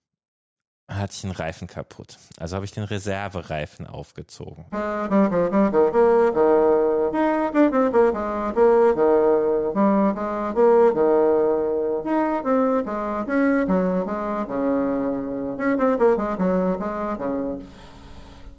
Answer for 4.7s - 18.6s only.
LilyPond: \new Staff \with { instrumentName = "bassoon" } { \time 4/4 \tempo 4 = 149 gis4 g8 f8 g8 dis8 ais4 | dis2 dis'4 d'8 c'8 | ais8 gis4 ais4 dis4.~ | dis8 g4 gis4 ais4 dis8~ |
dis2~ dis16 dis'4 c'8.~ | c'16 gis4 cis'4 fis4 gis8.~ | gis16 cis2~ cis8. cis'8 c'8 | ais8 gis8 fis4 gis4 cis4 | }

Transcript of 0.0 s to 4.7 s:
hatte ich einen Reifen kaputt. Also habe ich den Reservereifen aufgezogen.